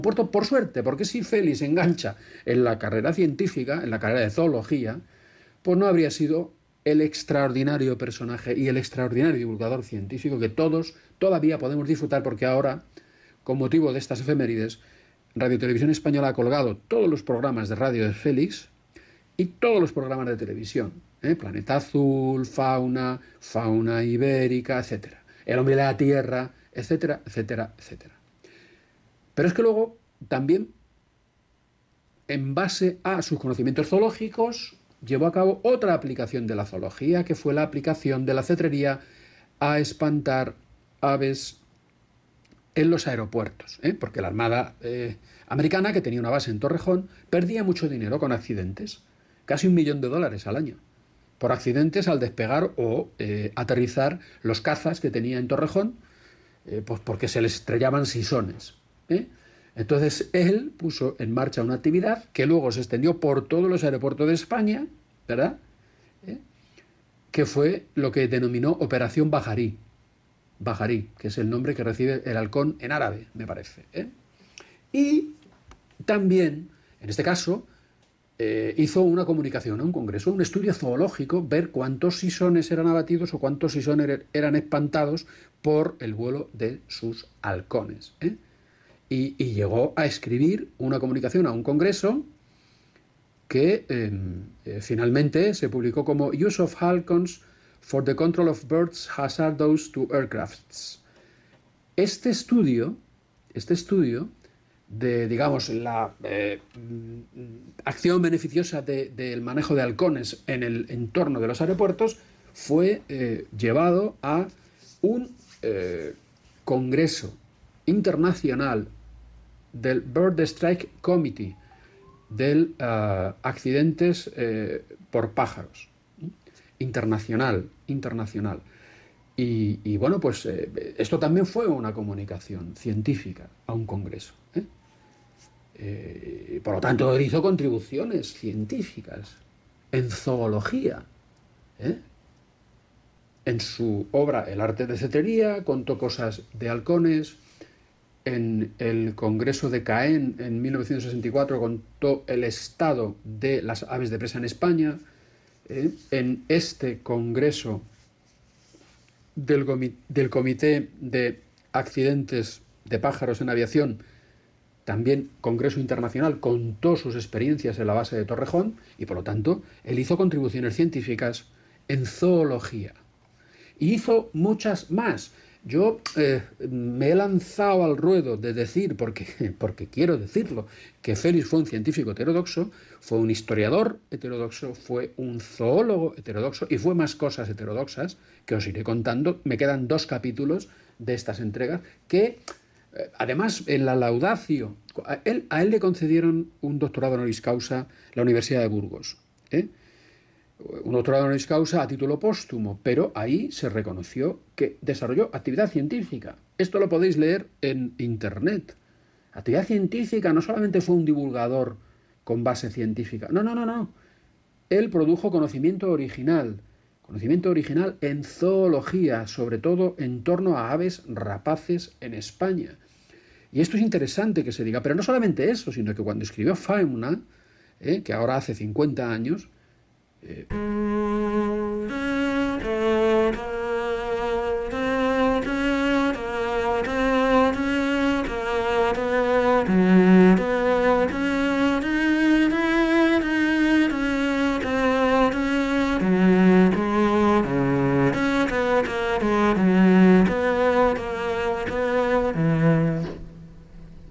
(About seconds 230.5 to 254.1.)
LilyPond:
\new Staff \with { instrumentName = "cello" } { \time 4/4 \tempo 4 = 85 gis2 cis'4 a4 | ais2 c'4 cis'4 | ais4 c'4 cis'4 ais4 | b4 fis4 b4 cis'4 |
dis'4 e'4 dis'4 cis'4 | c'4 cis'4 fis4 gis4 | cis4 cis'8 b8 ais8 gis8 fis4 | b4 ais4 b4 e4 | }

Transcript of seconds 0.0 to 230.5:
puerto, por suerte, porque si Félix engancha en la carrera científica, en la carrera de zoología, pues no habría sido el extraordinario personaje y el extraordinario divulgador científico que todos todavía podemos disfrutar porque ahora, con motivo de estas efemérides, Radio Televisión Española ha colgado todos los programas de radio de Félix y todos los programas de televisión. ¿eh? Planeta Azul, Fauna, Fauna Ibérica, etc. El hombre de la Tierra, etcétera, etcétera, etcétera. Pero es que luego también, en base a sus conocimientos zoológicos, llevó a cabo otra aplicación de la zoología, que fue la aplicación de la cetrería a espantar aves en los aeropuertos, ¿eh? porque la Armada eh, americana, que tenía una base en Torrejón, perdía mucho dinero con accidentes, casi un millón de dólares al año, por accidentes al despegar o eh, aterrizar los cazas que tenía en Torrejón, pues porque se les estrellaban sisones. Entonces él puso en marcha una actividad que luego se extendió por todos los aeropuertos de España, ¿verdad? ¿Eh? Que fue lo que denominó Operación Bajarí. Bajarí, que es el nombre que recibe el halcón en árabe, me parece. ¿eh? Y también, en este caso, eh, hizo una comunicación a un congreso, un estudio zoológico, ver cuántos sisones eran abatidos o cuántos sisones er-, eran espantados por el vuelo de sus halcones. ¿eh? Y, llegó a escribir una comunicación a un congreso que em, eh, finalmente se publicó como Use of Halcons for the Control of Birds Hazardous to Aircrafts. Este estudio, este estudio de, digamos, la eh, acción beneficiosa del manejo de halcones en el entorno de los aeropuertos fue eh, llevado a un congreso internacional del Bird Strike Committee, del uh, accidentes eh, por pájaros, internacional, internacional. Y, bueno, pues eh, esto también fue una comunicación científica a un congreso. ¿eh? Por lo tanto, hizo contribuciones científicas en zoología. En su obra El arte de cetería contó cosas de halcones, en el Congreso de Caen en 1964 contó el estado de las aves de presa en España. ¿eh? En este Congreso del, del Comité de Accidentes de Pájaros en Aviación, también Congreso Internacional, contó sus experiencias en la base de Torrejón y por lo tanto él hizo contribuciones científicas en zoología. Y hizo muchas más Yo eh, me he lanzado al ruedo de decir, porque, porque quiero decirlo, que Félix fue un científico heterodoxo, fue un historiador heterodoxo, fue un zoólogo heterodoxo y fue más cosas heterodoxas que os iré contando. Me quedan dos capítulos de estas entregas que, eh, además, en la a él, a él le concedieron un doctorado honoris causa la Universidad de Burgos. ¿eh? Un doctorado honoris causa a título póstumo, pero ahí se reconoció que desarrolló actividad científica. Esto lo podéis leer en Internet. Actividad científica no solamente fue un divulgador con base científica, no, no, no, no. Él produjo conocimiento original, conocimiento original en zoología, sobre todo en torno a aves rapaces en España. Y esto es interesante que se diga, pero no solamente eso, sino que cuando escribió Fauna, eh, que ahora hace 50 años, eh,